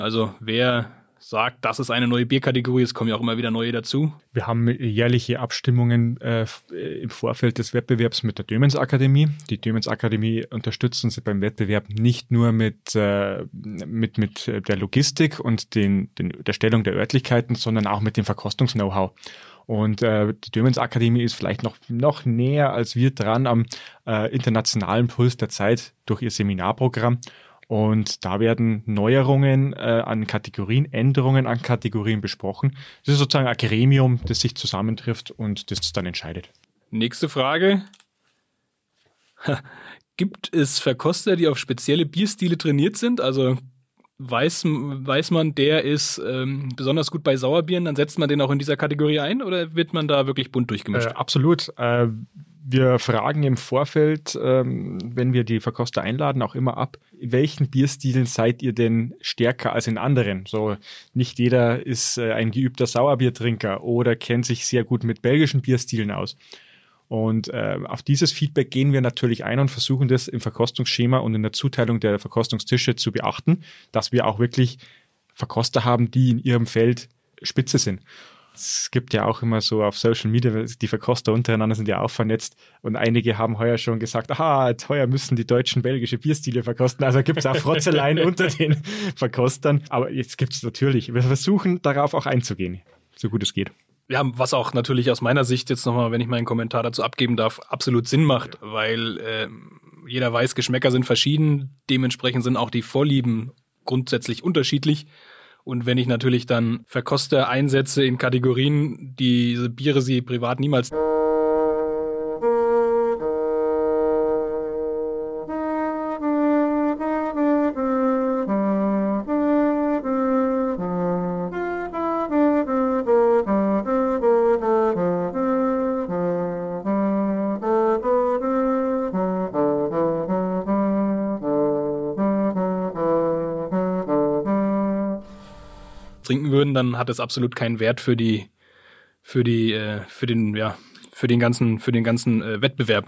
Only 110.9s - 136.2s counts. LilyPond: \new Staff \with { instrumentName = "bassoon" } { \time 4/4 \tempo 4 = 79 dis2 ais4 dis4~ | dis2 dis'4 d'4 | dis'8 d'8 c'4 g4 d'4 | c'4 f4 f'8 e'8 d'8 c'8 |
ais8 g8 c'8 ais8 a8 f8 c'4 | f4 g4 a8 b8 c'4 | fis8 d8 e8 fis8 g4 d4 | g8 fis8 e4 fis8 d8 g4 | }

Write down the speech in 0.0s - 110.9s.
Also wer sagt, das ist eine neue Bierkategorie, es kommen ja auch immer wieder neue dazu. Wir haben jährliche Abstimmungen äh, im Vorfeld des Wettbewerbs mit der Dömens Akademie. Die Dömens Akademie unterstützen sie beim Wettbewerb nicht nur mit, äh, mit, mit der Logistik und den, den, der Stellung der Örtlichkeiten, sondern auch mit dem Verkostungs-Know-how. Und äh, die Dömens Akademie ist vielleicht noch, noch näher als wir dran am äh, internationalen Puls der Zeit durch ihr Seminarprogramm. Und da werden Neuerungen äh, an Kategorien, Änderungen an Kategorien besprochen. Das ist sozusagen ein Gremium, das sich zusammentrifft und das dann entscheidet. Nächste Frage. Gibt es Verkoster, die auf spezielle Bierstile trainiert sind? Also weiß, weiß man, der ist ähm, besonders gut bei Sauerbieren, dann setzt man den auch in dieser Kategorie ein oder wird man da wirklich bunt durchgemischt? Äh, absolut. Äh, wir fragen im Vorfeld, ähm, wenn wir die Verkoster einladen, auch immer ab, in welchen Bierstilen seid ihr denn stärker als in anderen? So, nicht jeder ist äh, ein geübter Sauerbiertrinker oder kennt sich sehr gut mit belgischen Bierstilen aus. Und äh, auf dieses Feedback gehen wir natürlich ein und versuchen das im Verkostungsschema und in der Zuteilung der Verkostungstische zu beachten, dass wir auch wirklich Verkoster haben, die in ihrem Feld spitze sind. Es gibt ja auch immer so auf Social Media, die Verkoster untereinander sind ja auch vernetzt und einige haben heuer schon gesagt, aha, heuer müssen die deutschen belgische Bierstile verkosten. Also gibt es auch Frotzeleien unter den Verkostern. Aber jetzt gibt es natürlich, wir versuchen darauf auch einzugehen, so gut es geht. Ja, was auch natürlich aus meiner Sicht jetzt nochmal, wenn ich meinen Kommentar dazu abgeben darf, absolut Sinn macht, weil äh, jeder weiß, Geschmäcker sind verschieden, dementsprechend sind auch die Vorlieben grundsätzlich unterschiedlich. Und wenn ich natürlich dann Verkoster einsetze in Kategorien, die diese Biere sie privat niemals